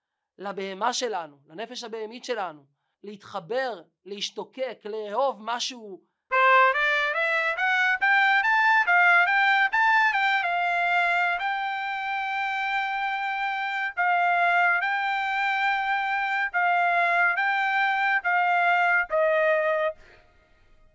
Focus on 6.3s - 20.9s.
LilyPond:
\new Staff \with { instrumentName = "trumpet" } { \time 4/4 \tempo 4 = 141 c''4 d''4 e''4 fis''4 | g''4 a''4 f''4 g''4 | a''4 g''8. f''2~ f''16 | g''1~ |
g''2 f''2 | g''1 | f''2 g''2 | f''2 dis''2 | }